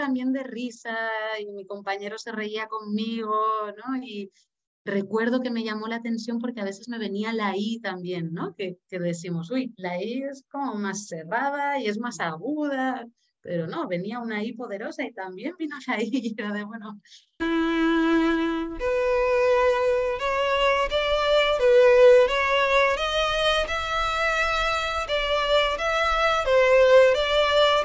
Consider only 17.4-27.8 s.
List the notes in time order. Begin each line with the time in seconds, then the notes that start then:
17.40 E4
18.79 B4
20.19 C#5
20.90 D5
21.59 B4
22.28 C#5
22.96 D#5
23.67 E5
25.07 D5
25.78 E5
26.45 C5
27.14 D5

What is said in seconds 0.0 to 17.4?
también de risa y mi compañero se reía conmigo, ¿no? Y recuerdo que me llamó la atención porque a veces me venía la I también, ¿no? Que, que decimos, uy, la I es como más cerrada y es más aguda, pero no, venía una I poderosa y también vino la I, y de, bueno,